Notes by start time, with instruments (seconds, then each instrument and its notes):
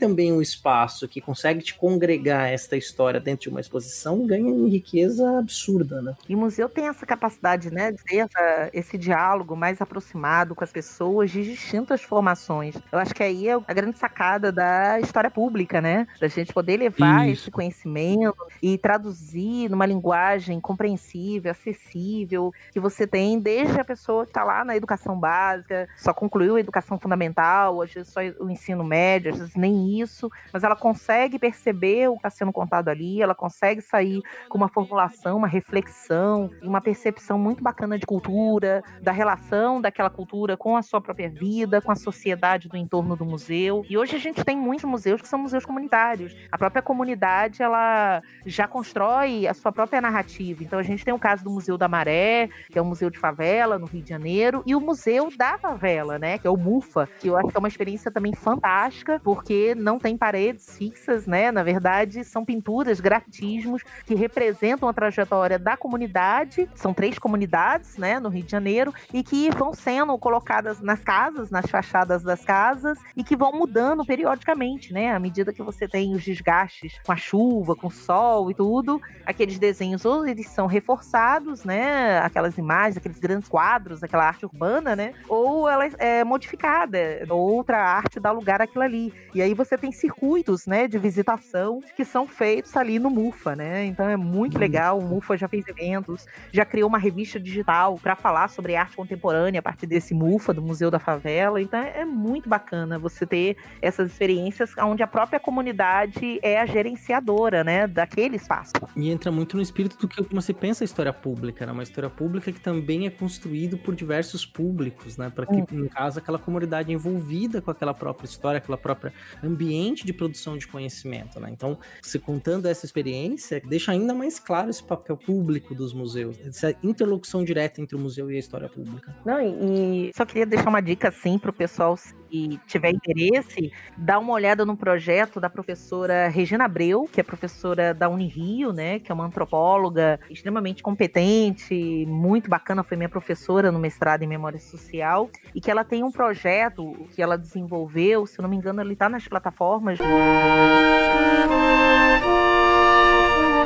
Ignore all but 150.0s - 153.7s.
150.00 cello D#3, saxophone D#4, oboe A#4 G5
150.75 cello D#4
151.13 cello D4
151.48 cello C4, oboe C5 A5
152.20 cello A#3, saxophone F4, oboe D5 A#5
153.32 saxophone D#4
153.48 saxophone D4